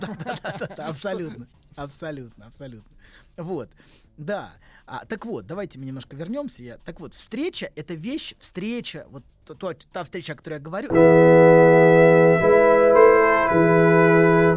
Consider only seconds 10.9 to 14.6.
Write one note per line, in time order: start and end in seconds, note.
10.90 12.39 E3
10.90 12.40 B3
10.90 12.40 G#4
10.90 12.95 E5
12.40 12.94 G#3
12.40 14.56 E4
12.40 13.19 B4
12.94 13.48 A3
12.94 13.48 C5
13.19 13.46 A4
13.48 14.56 E3
13.48 14.56 G#4
13.48 14.56 B4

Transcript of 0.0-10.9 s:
Абсолютно. Абсолютно, абсолютно. Вот. Да. А, так вот, давайте мы немножко вернемся. Я, так вот, встреча это вещь, встреча, вот то- та встреча, о которой я говорю,